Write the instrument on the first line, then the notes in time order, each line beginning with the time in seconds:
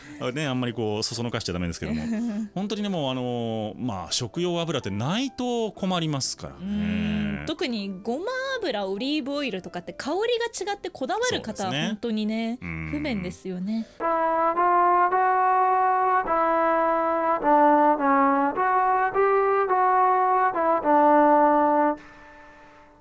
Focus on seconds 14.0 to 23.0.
trombone
14.00 E4
14.55 F4
15.11 F#4
16.26 E4
17.41 D4
17.98 C#4
18.55 F#4
19.14 G4
19.68 F#4
20.53 E4
20.83 D4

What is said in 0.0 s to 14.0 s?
あねあんまりこうそそのかしちゃダメですけども。本当にでもあのまあ食用油ってないと困りますからね。特にごま油オリーブオイルとかって香りが違ってこだわる方は本当にねうん。不便ですよね